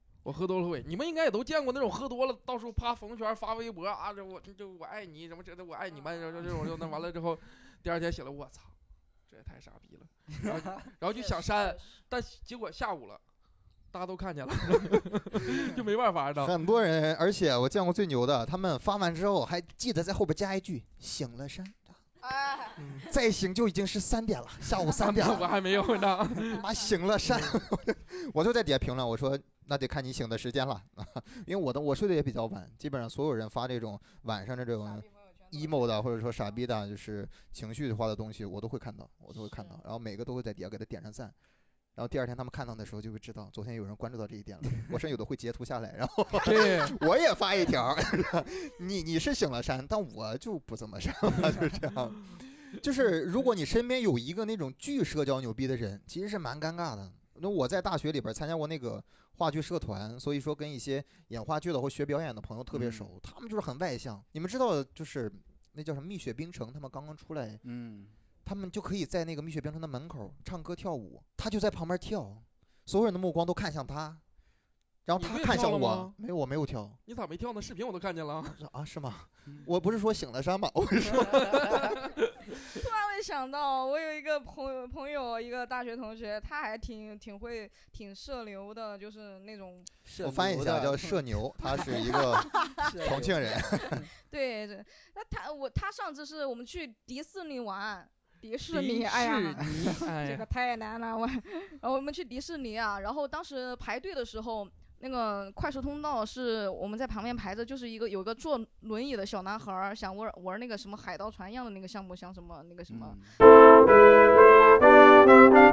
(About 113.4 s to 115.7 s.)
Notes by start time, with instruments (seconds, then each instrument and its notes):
113.40 tuba A3, trombone C4, horn E4, trumpet A4
113.84 tuba G#3, trombone E4, horn B4, trumpet B4
114.34 tuba A3, trumpet C5
114.58 horn A4
114.80 tuba B3, trombone D4, horn G4, trumpet D5
115.24 tuba C4, trombone C4, trumpet E5
115.52 trombone D4, trumpet F5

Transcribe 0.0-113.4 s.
我喝多了会，你们应该也都见过那种喝多了到时候啪朋友圈发微博啊，这我这就我爱你什么这的我爱你们，然后这种就那完了之后，第二天醒了我操，这也太傻逼了，然后然后就想删，但结果下午了，大家都看见了，就没办法，你知道吗？很多人，而且我见过最牛的，他们发完之后还记得在后边加一句“醒了删”，哎，嗯再醒就已经是三点了，下午三点了我，还没有，你知道吗？妈醒了删，我就在底下评论，我说那得看你醒的时间了，因为我的我睡得也比较晚，基本上所有人发这种晚上的这种 emo 的或者说傻逼的，就是情绪化的东西，我都会看到，我都会看到，然后每个都会在底下给他点上赞。然后第二天他们看到的时候就会知道，昨天有人关注到这一点了。我甚至有的会截图下来，然后 对，我也发一条，你你是醒了山，但我就不怎么删了，就是这样。就是如果你身边有一个那种巨社交牛逼的人，其实是蛮尴尬的。那我在大学里边参加过那个话剧社团，所以说跟一些演话剧的或学表演的朋友特别熟，他们就是很外向。你们知道，就是那叫什么蜜雪冰城，他们刚刚出来，嗯，他们就可以在那个蜜雪冰城的门口唱歌跳舞，他就在旁边跳，所有人的目光都看向他，然后他看向我吗，没有，我没有跳。你咋没跳呢？视频我都看见了。啊，是吗嗯？我不是说醒了山吗？我是说，想到，我有一个朋友，朋友一个大学同学，他还挺挺会挺社牛的，就是那种我翻译一下，叫社牛， 他是一个重庆人。对对。那他我他上次是我们去迪士尼玩，迪士迪尼，哎呀，士尼，哎呀这个，太难了，我。然后我们去迪士尼啊，然后当时排队的时候，那个快速通道是我们在旁边排着，就是一个有个坐轮椅的小男孩儿想玩玩那个什么海盗船一样的那个项目，像什么那个什么，嗯。